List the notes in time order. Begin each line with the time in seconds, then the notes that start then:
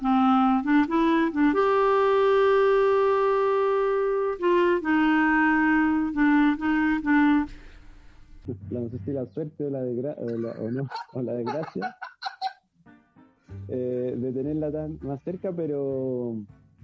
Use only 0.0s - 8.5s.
0.00 C4
0.63 D4
0.87 E4
1.31 D4
1.53 G4
4.39 F4
4.81 D#4
6.12 D4
6.57 D#4
7.02 D4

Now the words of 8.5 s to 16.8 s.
no sé si la suerte o la, o la, o no, o la desgracia eh, de tenerla tan más cerca, pero